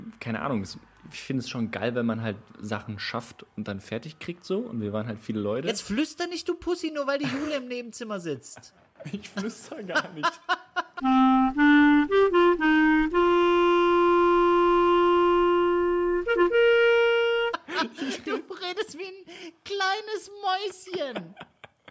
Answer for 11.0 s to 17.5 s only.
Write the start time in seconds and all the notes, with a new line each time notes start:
11.00 C4
11.55 D4
12.08 G4
12.30 F4
12.56 D#4
13.11 F4
16.26 A#4
16.35 F4
16.50 A#4